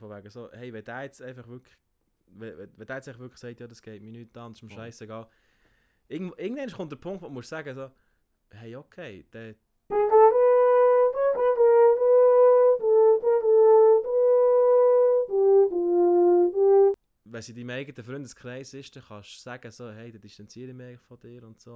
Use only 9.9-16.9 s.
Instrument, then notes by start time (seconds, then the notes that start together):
horn
9.90 G#4
10.10 A4
10.31 B4
11.13 C#5
11.35 B4
11.56 A#4
11.97 B4
12.79 A4
13.22 A#4
13.41 A4
14.04 B4
15.28 G4
15.70 F4
16.52 G4